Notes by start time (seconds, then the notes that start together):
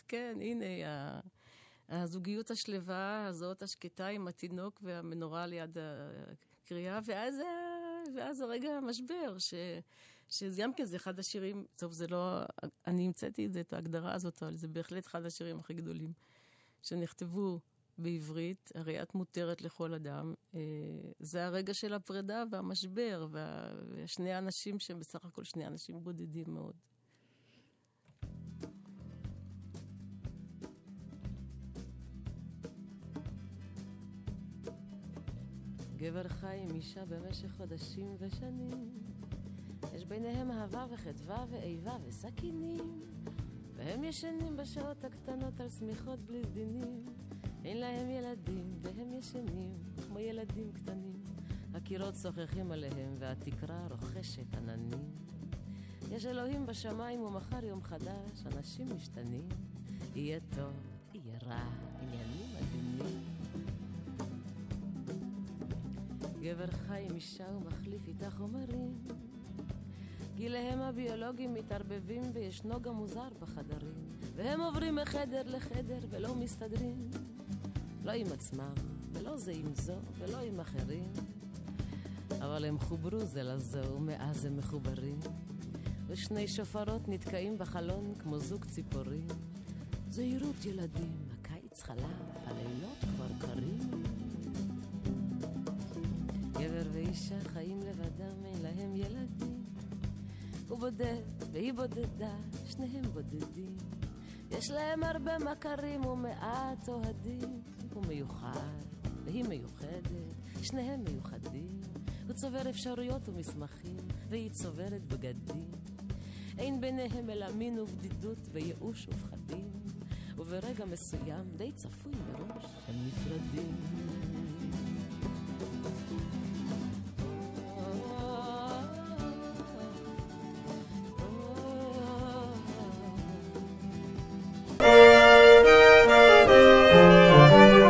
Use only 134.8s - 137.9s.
134.80 A#3 A#4 D5 F5
135.62 D#4 D#5 G5
136.03 A#3 D5 F5
136.28 G#4
136.46 C4 G4 C5 D#5
136.90 F3 G#4
137.09 D5
137.29 D3 F4
137.48 G3 D4 B4
137.71 G4
137.83 F4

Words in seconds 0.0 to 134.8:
כן, הנה, הזוגיות השלווה הזאת, השקטה עם התינוק והמנורה ליד הקריאה, ואז, ואז הרגע המשבר, ש, שזה גם כן, זה אחד השירים, טוב, זה לא, אני המצאתי את זה, את ההגדרה הזאת, אבל זה בהחלט אחד השירים הכי גדולים שנכתבו בעברית, הרי את מותרת לכל אדם. אה, זה הרגע של הפרידה והמשבר, וה- ושני האנשים שהם בסך הכל שני אנשים בודדים מאוד. גבר חי עם אישה במשך חודשים ושנים. יש ביניהם אהבה וחדווה ואיבה וסכינים. והם ישנים בשעות הקטנות על שמיכות בלי סדינים. אין להם ילדים והם ישנים כמו ילדים קטנים. הקירות צוחחים עליהם והתקרה רוכשת עננים. יש אלוהים בשמיים ומחר יום חדש, אנשים משתנים. יהיה טוב, יהיה רע, עניינים עדינים. גבר חי עם אישה ומחליף איתה חומרים. גיליהם הביולוגיים מתערבבים וישנו גם מוזר בחדרים. והם עוברים מחדר לחדר ולא מסתדרים. לא עם עצמם, ולא זה עם זו, ולא עם אחרים. אבל הם חוברו זה לזו, ומאז הם מחוברים. ושני שופרות נתקעים בחלון כמו זוג ציפורים. זהירות ילדים, הקיץ חלף, הלילות כבר קרים. גבר ואישה חיים לבדם, אין להם ילדים. הוא בודד והיא בודדה, שניהם בודדים. יש להם הרבה מכרים ומעט אוהדים. הוא מיוחד והיא מיוחדת, שניהם מיוחדים. הוא צובר אפשרויות ומסמכים, והיא צוברת בגדים. אין ביניהם אלא מין ובדידות וייאוש ופחדים, וברגע מסוים, די צפוי מראש, הם נפרדים.